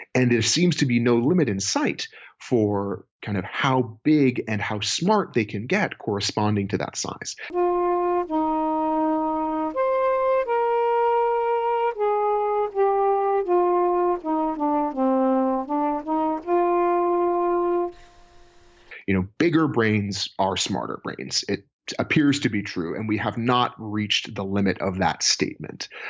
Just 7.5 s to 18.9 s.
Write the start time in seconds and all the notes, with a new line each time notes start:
7.50 F4
8.25 D#4
9.74 C5
10.45 A#4
11.94 G#4
12.72 G4
13.43 F4
14.21 D#4
14.56 D4
14.92 C4
15.65 D4
16.03 D#4
16.42 F4